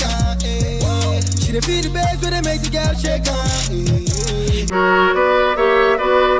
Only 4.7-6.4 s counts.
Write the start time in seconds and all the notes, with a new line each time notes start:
4.70 F#3 F#4 A#4 C#5
5.14 B3 B4 D5
5.56 A#3 G4 C#5 E5
5.97 B3 F#4 B4 D5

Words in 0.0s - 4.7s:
am. eh. She dey feel the bass when they make the girl shake am. eh. If